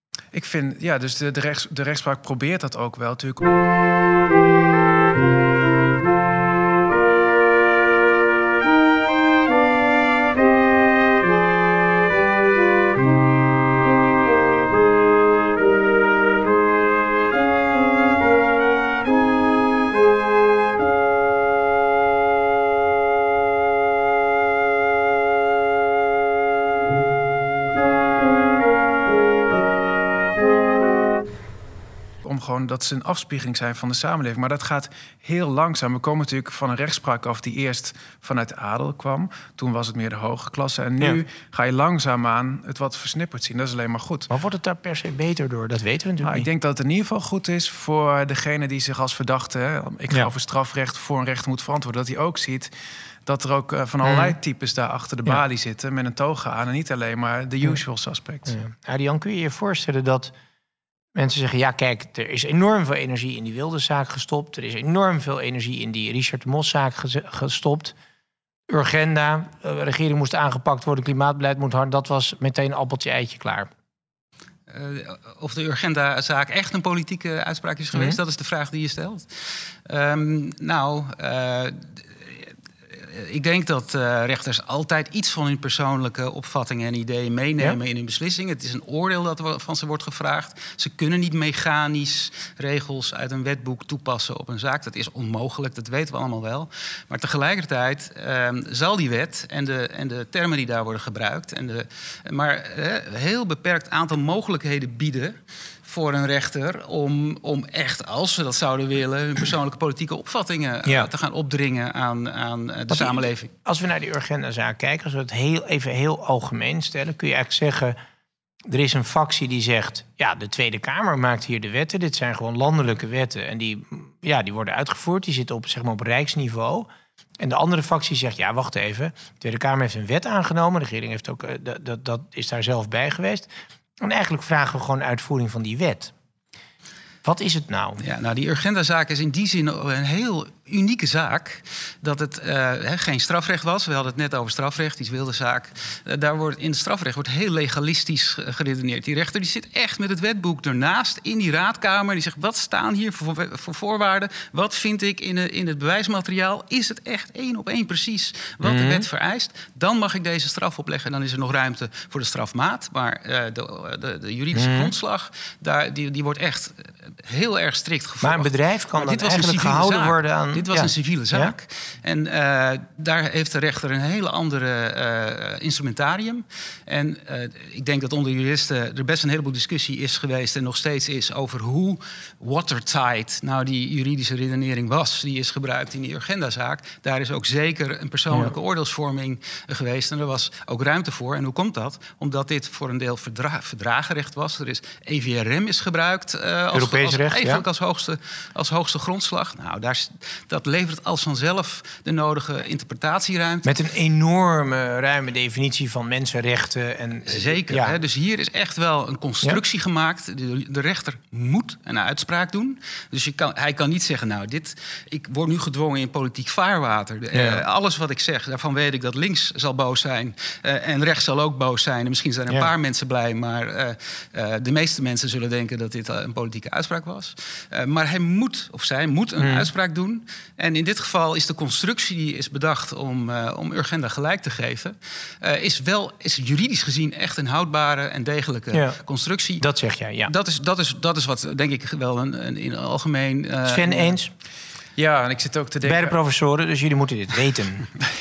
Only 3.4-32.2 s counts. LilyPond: <<
  \new Staff \with { instrumentName = "trumpet" } { \time 4/4 \tempo 4 = 69 c''1 | d''2 g''4 f''4 | dis''4 d''2 c''4~ | c''2 ais'4 c''4 |
f''4. fis''8 gis''2 | f''1~ | f''1~ | f''2 dis''2 | }
  \new Staff \with { instrumentName = "trumpet" } { \time 4/4 a'4 g'8 a'8 ais'4 a'4 | ais'2~ ais'8 c''8 d''4 | c''2 b'4 g'4~ | g'4 gis'4 ais'4 gis'4~ |
gis'4 ais'4 gis'4 c''4 | cis''1~ | cis''1 | gis'4 ais'2 gis'8 fis'8 | }
  \new Staff \with { instrumentName = "saxophone" } { \time 4/4 f'4 g'4 f'8 e'8 f'4~ | f'2 dis'4 d'4 | g'4 gis'4 g'8 f'8 dis'4~ | dis'1 |
cis'2 dis'4 gis'4~ | gis'1~ | gis'1 | cis'2. c'4 | }
  \new Staff \with { instrumentName = "tuba" } { \time 4/4 f4 e4 c4 f4 | ais2 dis'4 b4 | c'4 f4 g4 c4 | c'8 ais8 gis4 g4 gis4 |
cis'8 c'8 ais4 c'4 gis4 | cis'1~ | cis'2. cis4 | cis'8 c'8 ais8 gis8 fis4 gis4 | }
>>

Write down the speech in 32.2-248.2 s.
om gewoon dat ze een afspiegeling zijn van de samenleving. Maar dat gaat heel langzaam. We komen natuurlijk van een rechtspraak af... die eerst vanuit de adel kwam. Toen was het meer de hoge klasse. En nu Ja. ga je langzaamaan het wat versnipperd zien. Dat is alleen maar goed. Maar wordt het daar per se beter door? Dat weten we natuurlijk Nou, ik denk dat het in ieder geval goed is voor degene die zich als verdachte, hè, ik ga Ja. over strafrecht, voor een recht moet verantwoorden, dat hij ook ziet dat er ook eh, van allerlei types daar achter de Mm. Ja. balie zitten met een toga aan en niet alleen maar de usual suspects. Ja. Adrian, kun je je voorstellen dat mensen zeggen... ja, kijk, er is enorm veel energie in die Wildezaak gestopt. Er is enorm veel energie in die Richard de Mos-zaak geze- gestopt. Urgenda, eh, de regering moest aangepakt worden, klimaatbeleid moet hard. Dat was meteen appeltje-eitje klaar. Eh, of de Urgenda-zaak echt een politieke uitspraak is geweest, Mhm. dat is de vraag die je stelt. Ehm, nou, eh, ik denk dat eh, rechters altijd iets van hun persoonlijke opvattingen en ideeën meenemen in hun beslissing. Het is een oordeel dat van ze wordt gevraagd. Ze kunnen niet mechanisch regels uit een wetboek toepassen op een zaak. Dat is onmogelijk, dat weten we allemaal wel. Maar tegelijkertijd ehm, zal die wet en de, en de termen die daar worden gebruikt, en de, maar eh, heel beperkt aantal mogelijkheden bieden voor een rechter om, om echt, als ze dat zouden willen, hun persoonlijke politieke opvattingen eh, Ja. te gaan opdringen aan, aan eh, de samenleving. Als we naar die Urgenda-zaak kijken, als we het heel, even heel algemeen stellen, kun je eigenlijk zeggen: er is een factie die zegt: ja, de Tweede Kamer maakt hier de wetten. Dit zijn gewoon landelijke wetten en die, ja, die worden uitgevoerd. Die zitten op, zeg maar, op rijksniveau. En de andere factie zegt: ja, wacht even. De Tweede Kamer heeft een wet aangenomen. De regering heeft ook, eh, dat, dat, dat is daar zelf bij geweest. En eigenlijk vragen we gewoon uitvoering van die wet. Wat is het nou? Ja, nou, die Urgenda-zaak is in die zin een heel unieke zaak. Dat het eh, geen strafrecht was. We hadden het net over strafrecht, die wilde zaak. Eh, daar wordt, in het strafrecht wordt heel legalistisch ge- geredeneerd. Die rechter die zit echt met het wetboek ernaast in die raadkamer. Die zegt, wat staan hier voor, voor voorwaarden? Wat vind ik in, de, in het bewijsmateriaal? Is het echt één op één precies wat de wet vereist? Dan mag ik deze straf opleggen. Dan is er nog ruimte voor de strafmaat. Maar eh, de, de, de juridische grondslag, daar, die, die wordt echt heel erg strikt gevolgd. Maar een bedrijf kan Maar dan dit was een eigenlijk gehouden zaak. worden aan- Dit was een civiele zaak. En eh, daar heeft de rechter een hele andere eh, instrumentarium. En eh, ik denk dat onder juristen er best een heleboel discussie is geweest... en nog steeds is over hoe watertight nou die juridische redenering was... die is gebruikt in die Urgenda-zaak. Daar is ook zeker een persoonlijke oordeelsvorming geweest. En er was ook ruimte voor. En hoe komt dat? Omdat dit voor een deel verdra verdragenrecht was. Er is EVRM is gebruikt als, Europees als, recht, ja. eigenlijk als hoogste, als hoogste grondslag. Nou, daar, dat levert als vanzelf de nodige interpretatieruimte. Met een enorme, ruime definitie van mensenrechten. En, Zeker. Ja. Hè? Dus hier is echt wel een constructie gemaakt. De, de rechter moet een uitspraak doen. Dus je kan, hij kan niet zeggen, nou, dit, ik word nu gedwongen in politiek vaarwater. De- Ja. eh, alles wat ik zeg, daarvan weet ik dat links zal boos zijn. eh, en rechts zal ook boos zijn. En misschien zijn er een paar mensen blij. Maar eh, de meeste mensen zullen denken dat dit een politieke uitspraak was. Maar hij moet, of zij moet, Hmm. een uitspraak doen. En in dit geval is de constructie die is bedacht om, eh, om Urgenda gelijk te geven... eh, is wel is juridisch gezien echt een houdbare en degelijke Ja. constructie. Dat zeg jij, ja. Dat is, dat, is, dat is wat, denk ik, wel een, een, in het algemeen... eh, Sven een- eens? Ja, en ik zit ook te denken... Beide professoren, dus jullie moeten dit weten.